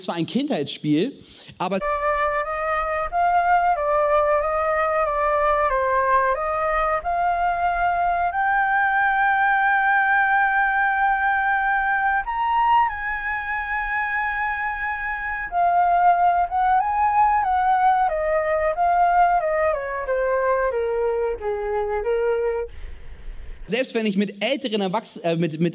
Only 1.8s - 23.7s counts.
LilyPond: \new Staff \with { instrumentName = "flute" } { \time 4/4 \tempo 4 = 92 d''4 dis''4 f''4 d''4 | dis''4 d''4 c''4 dis''4 | f''2 g''2~ | g''1 |
ais''4 gis''2.~ | gis''4 f''4. fis''8 gis''4 | fis''4 dis''4 f''4 dis''8 cis''8 | c''4 ais'4 gis'4 ais'4 | }